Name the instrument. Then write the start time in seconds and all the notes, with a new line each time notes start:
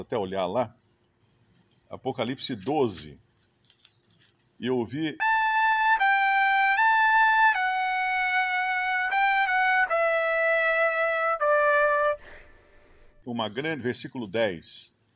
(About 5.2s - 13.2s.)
trumpet
5.20 A5
5.99 G5
6.77 A5
7.54 F#5
9.10 G5
9.46 F#5
9.89 E5
11.39 D5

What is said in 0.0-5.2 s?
até olhar lá. Apocalipse 12. E ouvi